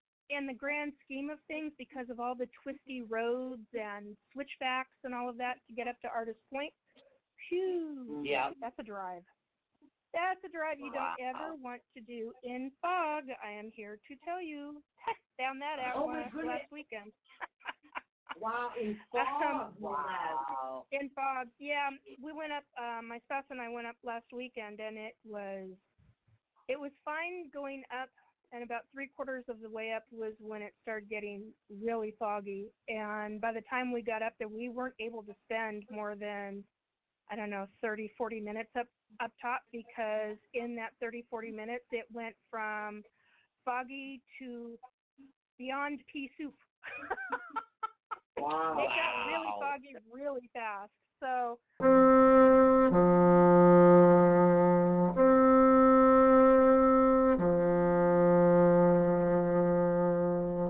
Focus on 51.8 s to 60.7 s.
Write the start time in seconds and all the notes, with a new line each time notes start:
51.80 C4
52.90 F3
55.15 C4
57.38 F3